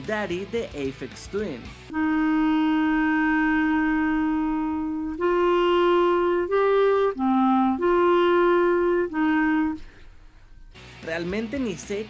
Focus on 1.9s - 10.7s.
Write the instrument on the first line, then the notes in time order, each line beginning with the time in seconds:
clarinet
1.90 D#4
5.18 F4
6.48 G4
7.15 C4
7.78 F4
9.09 D#4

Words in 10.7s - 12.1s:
Realmente ni sé